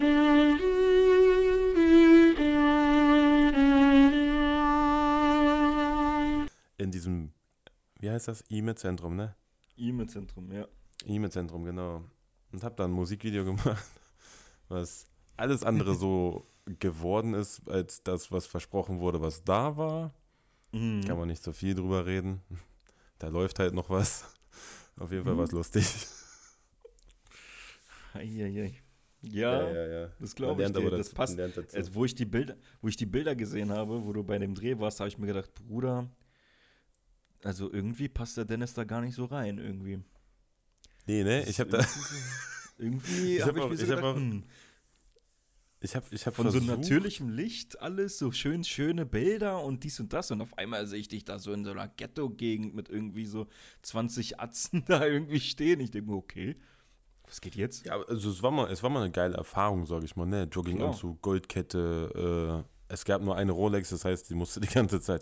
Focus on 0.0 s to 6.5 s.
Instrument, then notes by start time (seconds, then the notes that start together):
viola
0.00 D4
0.59 F#4
1.75 E4
2.38 D4
3.53 C#4
4.11 D4